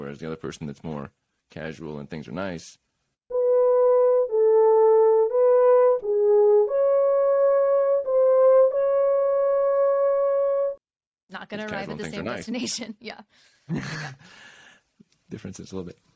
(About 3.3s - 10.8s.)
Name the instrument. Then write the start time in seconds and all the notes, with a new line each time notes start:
horn
3.30 B4
4.29 A4
5.30 B4
6.02 G#4
6.67 C#5
8.04 C5
8.71 C#5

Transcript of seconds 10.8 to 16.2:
not going to arrive at the same destination. Nice. yeah. Differences a little bit.